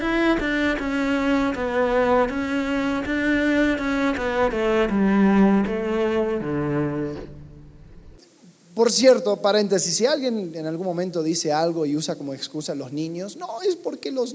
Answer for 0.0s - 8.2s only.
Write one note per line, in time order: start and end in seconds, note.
0.00 0.38 E4
0.40 0.77 D4
0.79 1.54 C#4
1.55 2.28 B3
2.28 3.03 C#4
3.05 3.78 D4
3.78 4.15 C#4
4.17 4.51 B3
4.51 4.89 A3
4.89 5.64 G3
5.66 6.40 A3
6.40 7.15 D3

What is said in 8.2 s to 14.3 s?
Por cierto, paréntesis, si alguien en algún momento dice algo y usa como excusa a los niños, no, es porque los